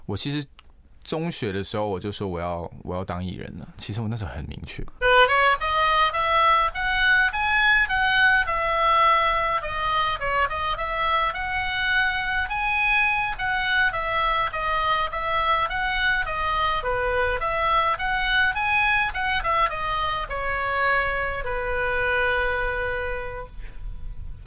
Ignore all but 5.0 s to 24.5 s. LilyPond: \new Staff \with { instrumentName = "oboe" } { \time 4/4 \tempo 4 = 104 b'8 cis''8 dis''4 e''4 fis''4 | gis''4 fis''4 e''2 | dis''4 cis''8 dis''8 e''4 fis''4~ | fis''4 gis''4. fis''4 e''8~ |
e''8 dis''4 e''4 fis''4 dis''8~ | dis''8 b'4 e''4 fis''4 gis''8~ | gis''8 fis''8 e''8 dis''4 cis''4.~ | cis''8 b'2.~ b'8 | }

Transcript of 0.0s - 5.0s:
我其实中学的时候我就说我要我要当艺人了。其实我那时候很明确，